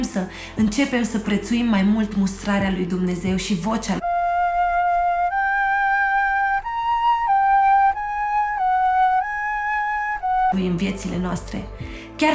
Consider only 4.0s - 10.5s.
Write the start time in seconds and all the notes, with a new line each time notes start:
4.00 F5
5.30 G5
6.63 A#5
7.27 G5
7.94 G#5
8.57 F#5
9.20 G#5
10.20 F#5